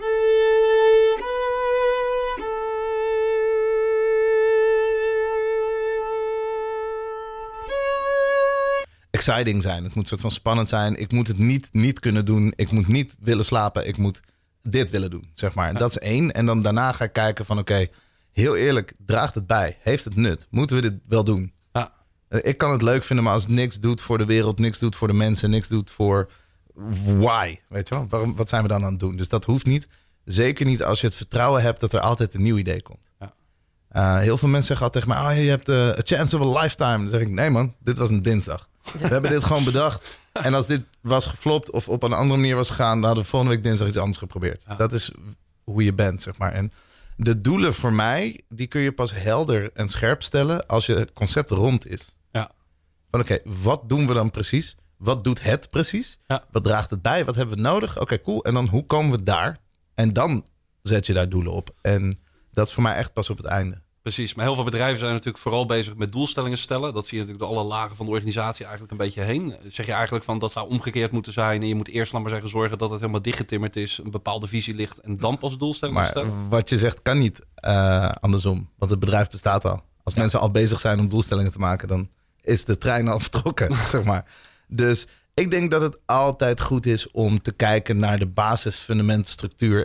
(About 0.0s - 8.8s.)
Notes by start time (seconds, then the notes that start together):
0.00 A4
1.20 B4
2.39 A4
7.68 C#5